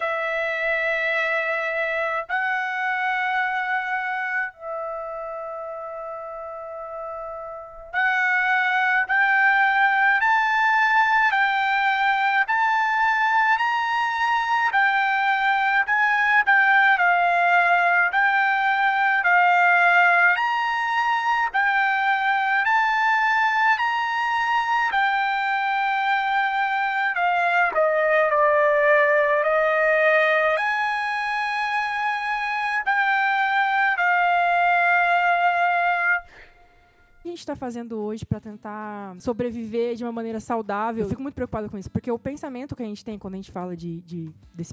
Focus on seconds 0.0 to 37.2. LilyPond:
\new Staff \with { instrumentName = "trumpet" } { \time 4/4 \tempo 4 = 53 e''2 fis''2 | e''2. fis''4 | g''4 a''4 g''4 a''4 | ais''4 g''4 gis''8 g''8 f''4 |
g''4 f''4 ais''4 g''4 | a''4 ais''4 g''2 | f''8 dis''8 d''4 dis''4 gis''4~ | gis''4 g''4 f''2 | }